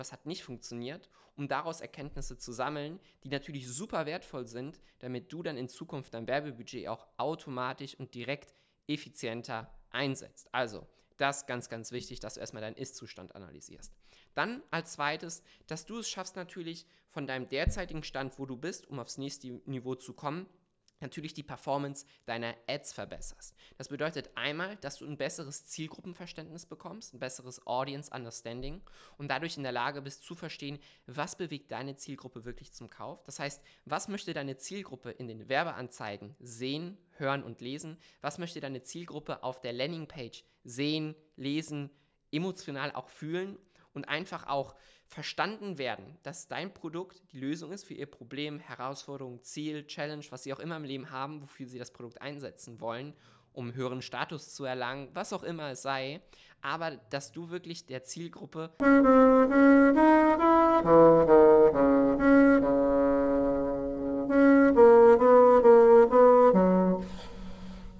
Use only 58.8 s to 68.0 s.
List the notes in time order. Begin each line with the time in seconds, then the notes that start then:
58.80 C#4
59.02 C4
59.48 C#4
59.94 D#4
60.38 E4
60.84 E3
61.26 D#3
61.72 C#3
62.17 C#4
62.61 C#3
64.27 C#4
64.75 A#3
65.18 B3
65.61 A#3
66.09 B3
66.52 F#3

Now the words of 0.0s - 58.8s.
was hat nicht funktioniert, um daraus Erkenntnisse zu sammeln, die natürlich super wertvoll sind, damit du dann in Zukunft dein Werbebudget auch automatisch und direkt effizienter einsetzt. Also, das ganz, ganz wichtig, dass du erstmal deinen Ist-Zustand analysierst. Dann als zweites, dass du es schaffst natürlich von deinem derzeitigen Stand, wo du bist, um aufs nächste Niveau zu kommen, natürlich die Performance deiner Ads verbesserst. Das bedeutet einmal, dass du ein besseres Zielgruppenverständnis bekommst, ein besseres Audience Understanding und dadurch in der Lage bist zu verstehen, was bewegt deine Zielgruppe wirklich zum Kauf. Das heißt, was möchte deine Zielgruppe in den Werbeanzeigen sehen, hören und lesen? Was möchte deine Zielgruppe auf der Landingpage sehen, lesen, emotional auch fühlen und einfach auch verstanden werden, dass dein Produkt die Lösung ist für ihr Problem, Herausforderung, Ziel, Challenge, was sie auch immer im Leben haben, wofür sie das Produkt einsetzen wollen, um höheren Status zu erlangen, was auch immer es sei, aber dass du wirklich der Zielgruppe